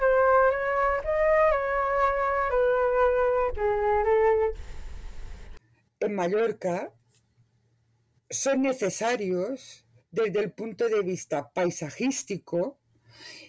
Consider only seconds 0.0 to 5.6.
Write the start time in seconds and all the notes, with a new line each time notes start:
0.00 C5
0.50 C#5
1.04 D#5
1.51 C#5
2.50 B4
3.56 G#4
4.04 A4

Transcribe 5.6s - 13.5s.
en Mallorca son necesarios desde el punto de vista paisajístico